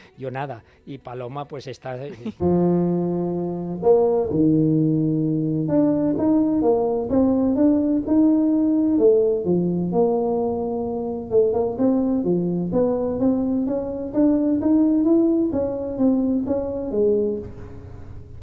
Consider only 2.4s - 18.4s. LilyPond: \new Staff \with { instrumentName = "tuba" } { \time 4/4 \tempo 4 = 128 f2. ais4 | dis2. d'4 | dis'4 ais4 c'4 d'4 | dis'2 a4 f4 |
ais2. a8 ais8 | c'4 f4 b4 c'4 | cis'4 d'4 dis'4 e'4 | cis'4 c'4 cis'4 gis4 | }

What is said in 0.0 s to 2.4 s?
yo nada, y Paloma pues está, eh,